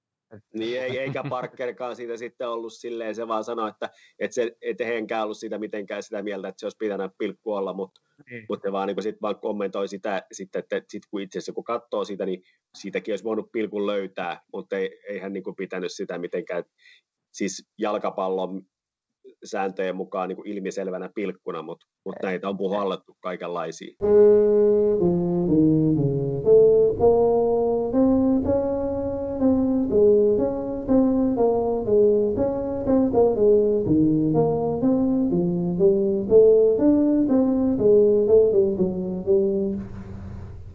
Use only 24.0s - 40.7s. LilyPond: \new Staff \with { instrumentName = "tuba" } { \time 4/4 \tempo 4 = 122 gis2 f4 dis4 | cis4 a4 ais2 | c'4 cis'2 c'4 | gis4 cis'4 c'4 ais4 |
gis4 cis'4 c'8 ais8 gis4 | dis4 ais4 c'4 f4 | g4 a4 d'4 c'4 | gis4 a8 g8 fis4 g4 | }